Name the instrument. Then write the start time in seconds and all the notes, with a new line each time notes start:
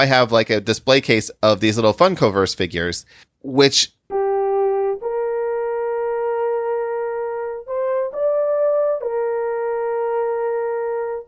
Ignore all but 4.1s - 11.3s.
horn
4.10 G4
5.01 A#4
7.66 C5
8.13 D5
9.01 A#4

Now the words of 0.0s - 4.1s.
I have like a display case of these little Funkoverse figures, which